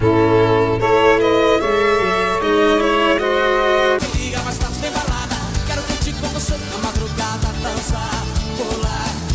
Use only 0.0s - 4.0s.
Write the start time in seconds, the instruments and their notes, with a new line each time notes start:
0.00 tuba A2, cello C#4, saxophone E4, violin A4
0.79 tuba A3, cello E4, saxophone A4, violin C#5
1.20 saxophone B4, violin D#5
1.59 tuba G#3, cello A4, saxophone C#5, violin E5
1.99 tuba F#3
2.40 tuba G#3, cello D#4, violin D#5
2.78 cello E4, violin C#5
3.18 cello F#4, saxophone C5, violin D#5